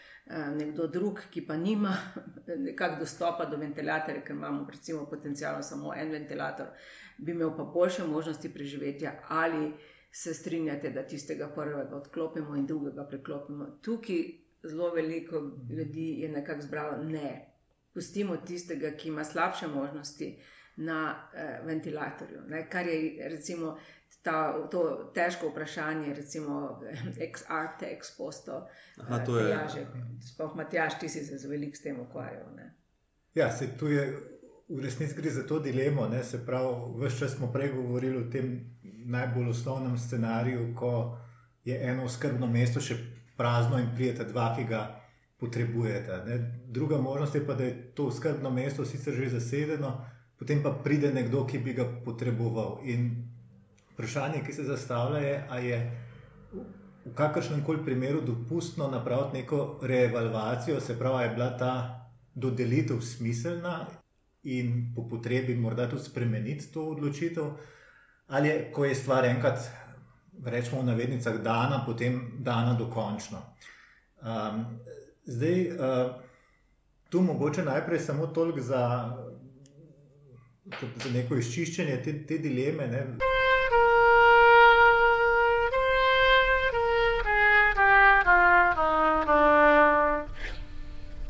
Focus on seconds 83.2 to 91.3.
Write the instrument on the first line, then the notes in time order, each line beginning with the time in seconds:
oboe
83.20 C5
83.70 A#4
85.71 C5
86.72 A#4
87.25 G#4
87.75 G4
88.25 F4
88.75 D#4
89.25 D4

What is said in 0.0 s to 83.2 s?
eh, nekdo drug, ki pa nima nekakšnega dostopa do ventilatorja, ker imamo recimo potencijalno samo en ventilator, bi imel pa boljše možnosti preživetja ali se strinjate, da tistega prvega odklopimo in drugega preklopimo. Tukaj zelo veliko ljudi je nekako zbralo ne. Pustimo tistega, ki ima slabše možnosti na eh, ventilatorju. Ne? Kar je recimo ta, to težko vprašanje, recimo ex arte, ex posto. Aha, to je. Sploh Matjaš, ti si se z velik s tem ukvarjal. Ne? Ja, se tu je. V resnici gre za to dilemo. Ne? Se pravi, vse čas smo prej govorili o tem najbolj osnovnem scenariju, ko je eno skrbno mesto še prazno in prijete dva, ki ga potrebujete. Ne? Druga možnost je pa, da je to skrbno mesto sicer že zasedeno, potem pa pride nekdo, ki bi ga potreboval. In vprašanje, ki se zastavlja, je, ali je v kakršnem koli primeru dopustno napraviti neko reevalvacijo, se pravi, je bila ta dodelitev smiselna in po potrebi morda tudi spremeniti to odločitev, ali je, ko je stvar enkrat, rečemo v navednicah, dana, potem dana dokončno. Um, zdaj, uh, tu mogoče najprej samo toliko za za neko izčiščenje te, te dileme, ne,